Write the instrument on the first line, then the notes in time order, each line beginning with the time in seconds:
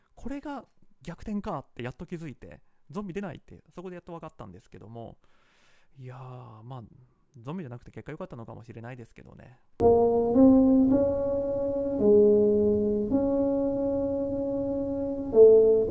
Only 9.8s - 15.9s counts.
tuba
9.80 A#3
10.34 C4
10.90 C#4
11.99 G#3
13.10 C#4
15.32 A3